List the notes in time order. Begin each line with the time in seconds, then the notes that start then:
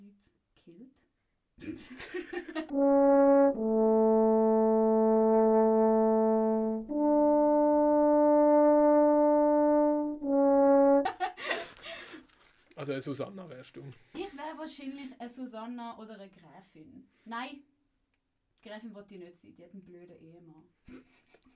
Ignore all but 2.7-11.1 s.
2.70 C#4
3.54 A3
6.89 D4
10.21 C#4